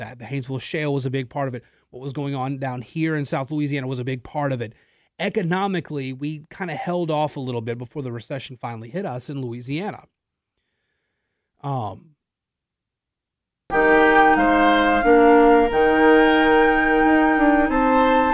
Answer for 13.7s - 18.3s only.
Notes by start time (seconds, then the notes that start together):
13.70 D#3 D#4 G4 G5
14.36 G#3 C5 F5
15.01 A#3 D4 A#4
15.71 D#3 D#4 G5
17.04 D#4
17.37 D4
17.68 C4 C5 A5